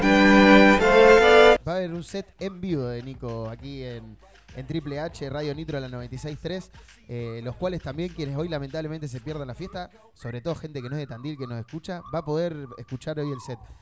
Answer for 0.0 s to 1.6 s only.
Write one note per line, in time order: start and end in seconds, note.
0.00 0.78 G3
0.00 0.78 D4
0.00 0.81 B4
0.00 0.79 G5
0.78 1.18 A3
0.78 1.56 A4
0.78 1.21 C5
0.78 1.56 F5
1.18 1.56 B3
1.18 1.56 D5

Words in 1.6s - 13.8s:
va a haber un set en vivo de Nico aquí en, en Triple H, Radio Nitro, la 96.3. eh, los cuales también, quienes hoy lamentablemente se pierdan la fiesta, sobre todo gente que no es de Tandil, que nos escucha, va a poder escuchar hoy el set.